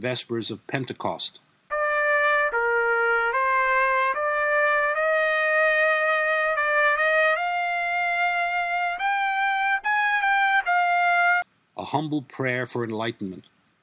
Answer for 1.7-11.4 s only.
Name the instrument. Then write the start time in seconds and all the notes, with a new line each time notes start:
trumpet
1.70 D5
2.52 A#4
3.33 C5
4.14 D5
4.94 D#5
6.56 D5
6.97 D#5
7.36 F5
8.98 G5
9.83 G#5
10.21 G5
10.65 F5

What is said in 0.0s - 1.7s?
Vespers of Pentecost,